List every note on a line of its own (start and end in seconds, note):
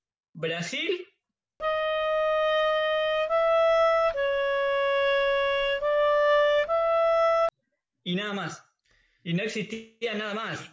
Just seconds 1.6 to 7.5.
1.60 3.28 D#5
3.28 4.12 E5
4.14 5.81 C#5
5.81 6.65 D5
6.67 7.49 E5